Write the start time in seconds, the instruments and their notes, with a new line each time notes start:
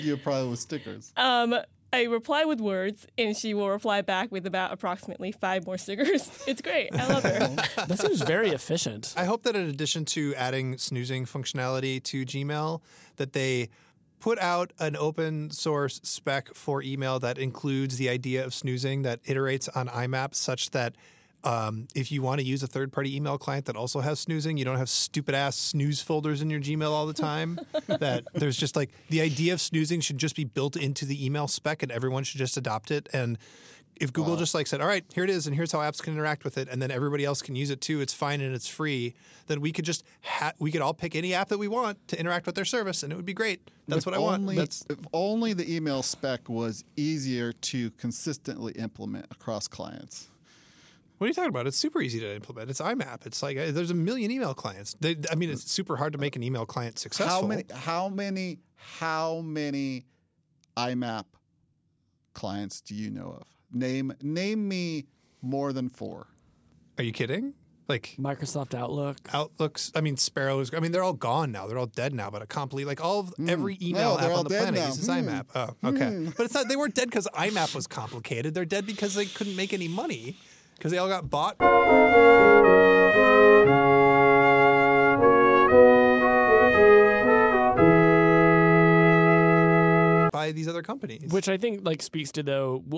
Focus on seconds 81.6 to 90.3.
81.60 tuba C#4, trombone F4, horn A#4, trumpet F5
81.86 tuba C4, trombone D#4, horn A4
82.10 tuba A#3, trombone C#4, horn A#4
82.38 tuba G#3
82.62 tuba F#3, trumpet D#5
83.12 tuba G#3, trombone C4, horn G#4
83.64 tuba C#3, trombone C#4, trumpet F5
85.18 tuba A#3, horn F#4, trumpet C#5
85.67 trombone B3, tuba B3, trumpet D#5
86.20 trombone F#4, horn B4
86.47 tuba A3
86.60 tuba B3
86.73 tuba G#3, trombone G#4
87.22 tuba B3, trombone A4
87.52 trombone F#4
87.76 tuba E3, trombone G#4, trumpet E5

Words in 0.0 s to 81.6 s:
you reply with stickers? Um, I reply with words, and she will reply back with about approximately five more stickers. It's great. I love her. That seems very efficient. I hope that in addition to adding snoozing functionality to Gmail, that they put out an open source spec for email that includes the idea of snoozing that iterates on IMAP such that um, if you want to use a third party email client that also has snoozing, you don't have stupid ass snooze folders in your Gmail all the time. that there's just like the idea of snoozing should just be built into the email spec and everyone should just adopt it. And if Google just like said, all right, here it is, and here's how apps can interact with it, and then everybody else can use it too, it's fine and it's free, then we could just ha- we could all pick any app that we want to interact with their service, and it would be great. That's If what I want. That's if only the email spec was easier to consistently implement across clients. What are you talking about? It's super easy to implement. It's IMAP. It's like uh, there's a million email clients. They, I mean, it's super hard to make an email client successful. How many? How many? How many IMAP clients do you know of? Name name me more than four. Are you kidding? Like Microsoft Outlook. Outlooks. I mean, Sparrows. I mean, they're all gone now. They're all dead now. But a complete like all of every email No, app all on the dead planet now. uses Hmm. IMAP. Oh, okay. But it's not. They weren't dead because IMAP was complicated. They're dead because they couldn't make any money because they all got bought